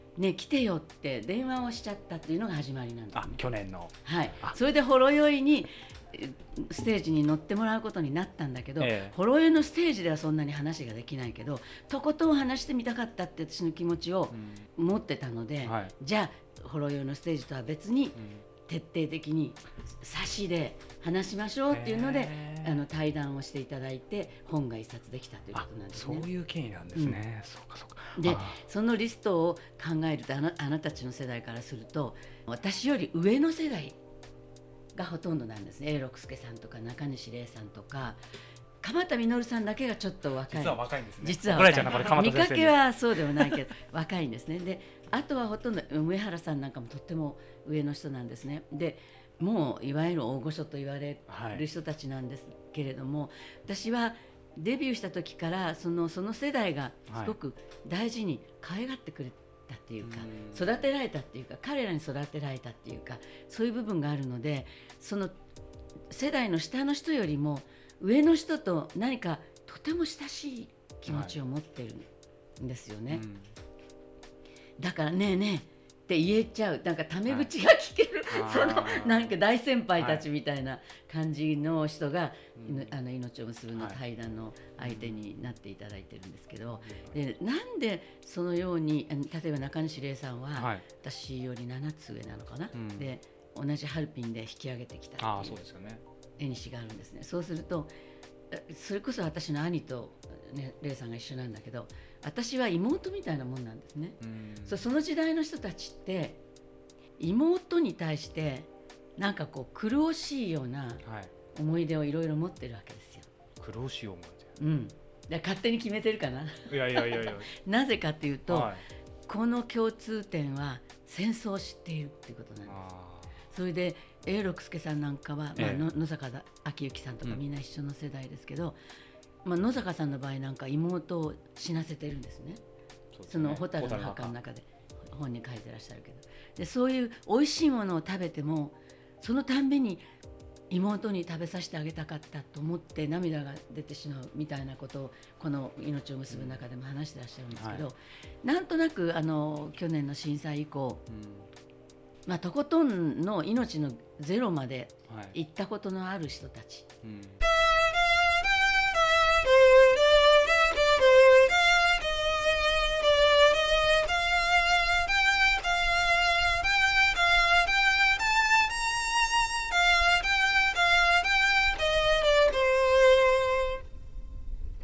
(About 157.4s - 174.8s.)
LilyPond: \new Staff \with { instrumentName = "violin" } { \time 4/4 \tempo 4 = 117 e''4 f''4 g''4 e''4 | c''4 d''4 e''8 d''8 c''4 | f''4 dis''2 d''4 | dis''4 f''2 g''4 |
f''2 g''4 f''4 | g''4 a''4 ais''2 | f''4 g''4 f''4 g''4 | dis''4 d''8 c''2~ c''8 | }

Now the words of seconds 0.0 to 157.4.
ね、来てよって電話をしちゃったっていうのが始まりなんです、ね、去年の。はい。それでほろ酔いにステージに乗ってもらうことになったんだけど、ええ、ほろ酔いのステージではそんなに話ができないけどとことん話してみたかったって私の気持ちを持ってたので、うんはい、じゃあほろ酔いのステージとは別に、徹底的に差しで話しましょうっていうのであの対談をしていただいて本が一冊できたということなんですね。そういう経緯なんですね。うん、そうかそうか。でそのリストを考えるとあなあなたたちの世代からすると私より上の世代がほとんどなんですね。永六輔さんとか中西礼さんとか鎌田実さんだけがちょっと若い。実は若いんですね。実は見かけはそうではないけど若い。んですねであとはほとんど上原さんなんかもとっても上の人なんですね。でもういわゆる大御所と言われる人たちなんですけれども、はい、私はデビューした時からそのその世代がすごく大事に可愛がってくれたっていうか、はい、育てられたっていうか彼らに育てられたっていうかそういう部分があるのでその世代の下の人よりも上の人と何かとても親しい気持ちを持ってるんですよね。はい。だからねえねえって言えちゃう。なんかタメ口が聞ける、はい、 そのなんか大先輩たちみたいな感じの人が、はい、あの命を結ぶの対談の相手になっていただいてるんですけど、でなんでそのように例えば中西礼さんは、はい、私より7つ上なのかな、うん、で 同じハルピンで引き上げてきたっていう縁西があるんですね。そうするとそれこそ私の兄と、ね、レイさんが一緒なんだけど私は妹みたいなもんなんですね。そその時代の人たちって妹に対してなんかこう苦しいような思い出をいろいろ持ってるわけですよ。苦しい思い出、うん、勝手に決めてるかな。いやいやいやいや なぜかっていうと、はい、この共通点は戦争を知っているっていうことなんです。それで永六輔さんなんかは、まあ、野坂昭之さんとかみんな一緒の世代ですけど、まあ、野坂さんの場合なんか妹を死なせてるんですね。その蛍の墓の中で本に書いてらっしゃるけど。でそういう美味しいものを食べてもそのたんびに妹に食べさせてあげたかったと思って涙が出てしまうみたいなことをこの「命を結ぶ」中でも話してらっしゃるんですけど、はい、なんとなくあの去年の震災以降、うんまあ、とことんの命のゼロまで行ったことのある人たち